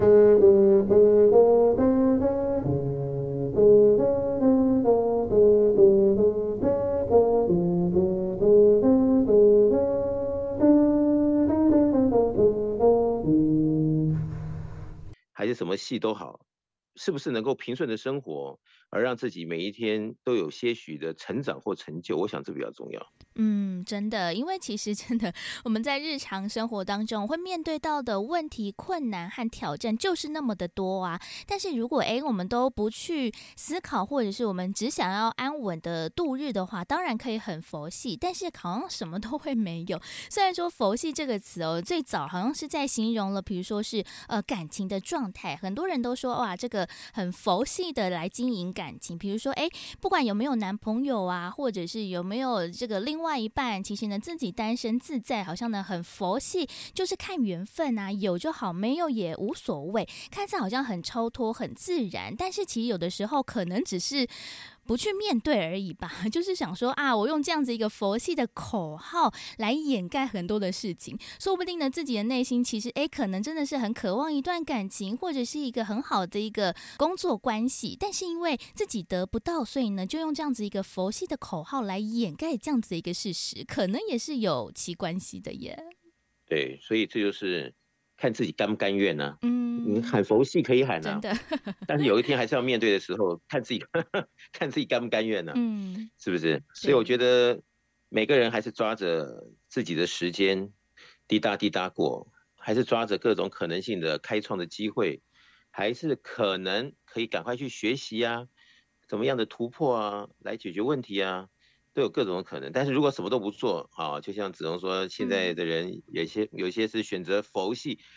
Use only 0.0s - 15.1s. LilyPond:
\new Staff \with { instrumentName = "tuba" } { \time 4/4 \tempo 4 = 136 gis4 g4 gis4 ais4 | c'4 cis'4 cis2 | gis4 cis'4 c'4 ais4 | gis4 g4 gis4 cis'4 |
ais4 f4 fis4 gis4 | c'4 gis4 cis'2 | d'2 dis'8 d'8 c'8 ais8 | gis4 ais4 dis2 | }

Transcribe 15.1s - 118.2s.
还是什么系都好，是不是能够平顺的生活，而让自己每一天都有些许的成长或成就，我想这比较重要。嗯，真的，因为其实真的我们在日常生活当中会面对到的问题、困难和挑战就是那么的多啊。但是如果诶我们都不去思考，或者是我们只想要安稳的度日的话，当然可以很佛系，但是好像什么都会没有。虽然说佛系这个词哦，最早好像是在形容了，比如说是呃感情的状态，很多人都说哇，这个很佛系的来经营感感情，比如说诶不管有没有男朋友啊，或者是有没有这个。另外一半其实呢，自己单身自在，好像呢很佛系，就是看缘分啊，有就好，没有也无所谓，看似好像很超脱、很自然，但是其实有的时候可能只是。不去面对而已吧， 就是想说啊，我用这样子一个佛系的口号来掩盖很多的事情，说不定呢，自己的内心其实诶，可能真的是很渴望一段感情，或者是一个很好的一个工作关系，但是因为自己得不到，所以呢，就用这样子一个佛系的口号来掩盖这样子一个事实，可能也是有其关系的耶。对，所以这就是。看自己甘不甘愿呢？嗯，你喊佛系可以喊啊，但是有一天还是要面对的时候， 看自己看自己甘不甘愿呢？嗯，是不是？所以我觉得每个人还是抓着自己的时间滴答滴答过，还是抓着各种可能性的开创的机会，还是可能可以赶快去学习啊，怎么样的突破啊，来解决问题啊。都有各种可能，但是如果什么都不做啊，就像子龙说，现在的人有些有些是选择佛系，